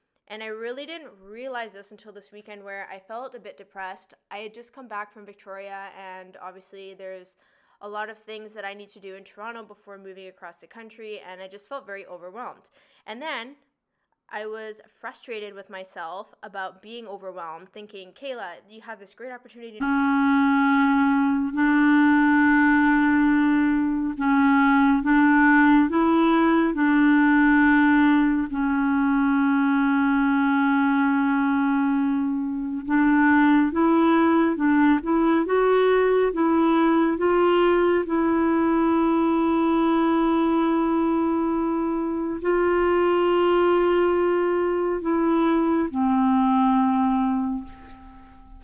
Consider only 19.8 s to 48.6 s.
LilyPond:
\new Staff \with { instrumentName = "clarinet" } { \time 4/4 \tempo 4 = 69 cis'2 d'2~ | d'4 cis'4 d'4 e'4 | d'2 cis'2~ | cis'2. d'4 |
e'4 d'8 e'8 fis'4 e'4 | f'4 e'2.~ | e'2 f'2~ | f'4 e'4 c'2 | }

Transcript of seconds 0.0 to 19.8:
And I really didn't realize this until this weekend where I felt a bit depressed. I had just come back from Victoria and obviously there's a lot of things that I need to do in Toronto before moving across the country, and I just felt very overwhelmed. And then I was frustrated with myself about being overwhelmed, thinking, Kehla, you have this great opportunity